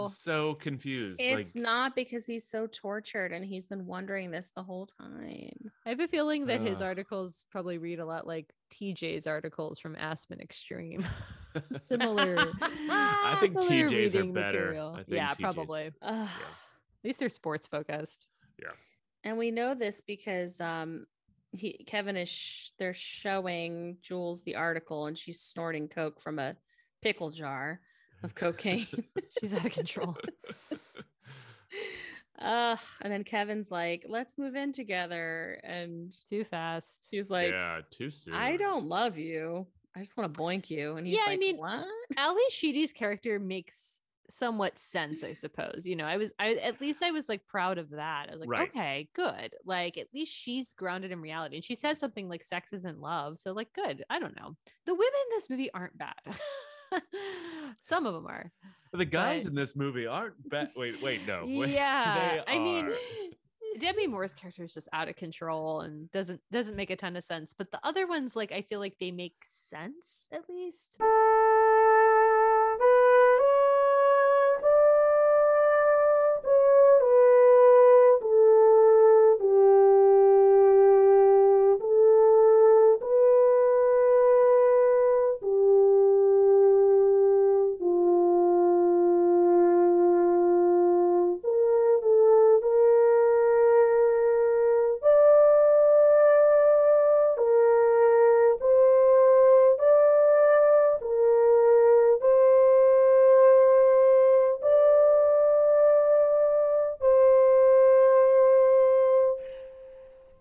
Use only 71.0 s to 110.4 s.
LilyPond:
\new Staff \with { instrumentName = "horn" } { \time 4/4 \tempo 4 = 50 a'4. b'8 cis''4 d''4~ | d''8 cis''8 b'4 a'4 g'4~ | g'4 a'4 b'2 | g'2 f'2~ |
f'4 ais'8 a'8 ais'2 | d''2 ais'4 c''4 | d''4 ais'4 c''2 | d''2 c''2 | }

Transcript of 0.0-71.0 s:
I'm so confused. It's like, not because he's so tortured and he's been wondering this the whole time. I have a feeling that his articles probably read a lot like TJ's articles from Aspen Extreme. Similar. I think similar TJ's are better. I think yeah, TJ's probably. Ugh. Yeah. At least they're sports focused. Yeah. And we know this because um he Kevin is sh- they're showing Jules the article and she's snorting coke from a pickle jar of cocaine. She's out of control. Ugh. And then Kevin's like, let's move in together. And Too fast. He's like, yeah, too soon. I don't love you. I just want to boink you. And he's Yeah, I mean- what? Ally Sheedy's character makes somewhat sense, I suppose. You know, I was I at least I was like proud of that. I was like, Right. okay, good. Like at least she's grounded in reality. And she said something like sex isn't love. So like good. I don't know. The women in this movie aren't bad. Some of them are. The guys but- in this movie aren't bad. Wait, wait, no. Yeah. I mean Demi Moore's character is just out of control and doesn't doesn't make a ton of sense. But the other ones, like I feel like they make sense at least.